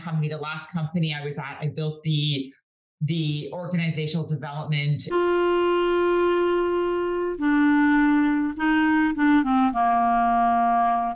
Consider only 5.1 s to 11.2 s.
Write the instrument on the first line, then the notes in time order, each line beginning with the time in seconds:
clarinet
5.10 F4
7.38 D4
8.56 D#4
9.15 D4
9.43 C4
9.72 A#3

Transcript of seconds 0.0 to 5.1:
company, the last company I was at, I built the the organizational development